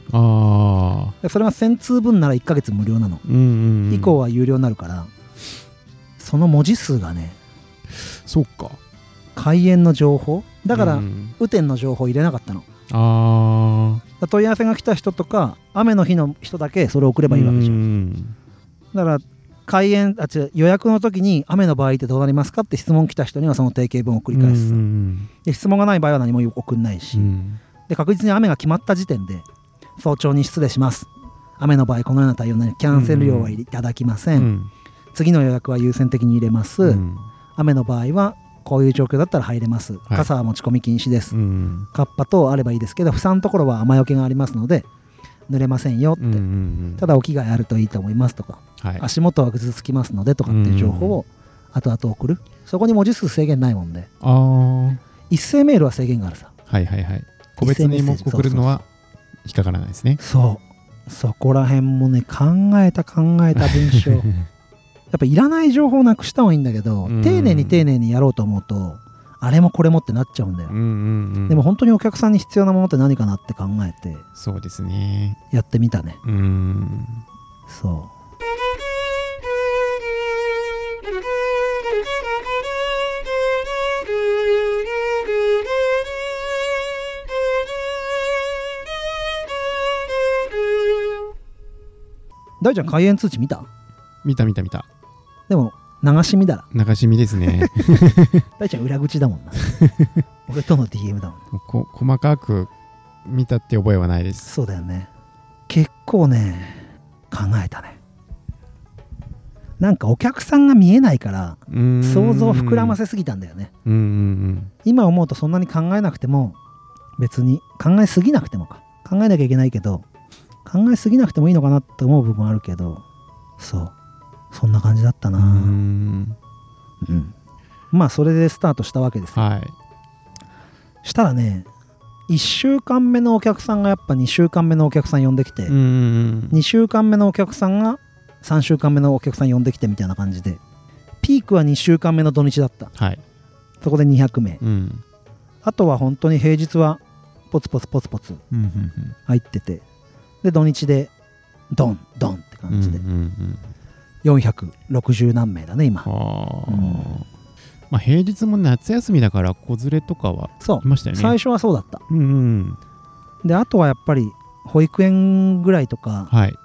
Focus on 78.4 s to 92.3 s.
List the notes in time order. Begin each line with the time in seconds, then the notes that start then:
78.40 A#4
78.57 B4
78.79 C#5
79.43 B4
79.99 A#4
81.04 G#4
81.11 F#4
81.22 B4
81.82 A#4
81.92 G#4
82.05 C#5
82.22 A#4
82.45 B4
82.62 C#5
83.25 C5
83.64 C#5
84.06 G#4
84.84 A#4
85.26 G#4
85.65 C5
86.04 C#5
87.28 C5
87.66 C#5
88.85 D#5
89.48 C#5
90.07 C5
90.51 G#4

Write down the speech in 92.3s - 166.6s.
う。大ちゃん開園通知見た？見た見た見た。でも流し見だら流し見ですね。大ちゃん裏口だもんな。俺との DM だもんこ細かく 見たって覚えはないです。そうだよね。結構ね考えたねなんかお客さんが見えないから想想像を膨らませすぎたんだよね。今思うとそんなに考えなくても別に考えすぎなくてもか。考えなきゃいけないけど考えすぎなくてもいいのかなって思う部分あるけどそう。そんな感じだったな、うん。まあそれでスタートしたわけですよ。はい。したらね 1週間目のお客さんがやっぱ2週間目のお客さん呼んできて、うんうん2週間目のお客さんが 3週間目のお客さん呼んできてみたいな感じで。ピークは2週間目の土日だった。はい。そこで200名。うん。あとは本当に平日はポツポツポツポツ。うんうん入ってて。で土日でドンドンってうん感じで。うんうん 460何名だね今。はあ、うん。まあ平日も夏休みだから子連れとかはそう。いましたよね。最初はそうだった。うんうん。であとはやっぱり保育園ぐらいとかはい。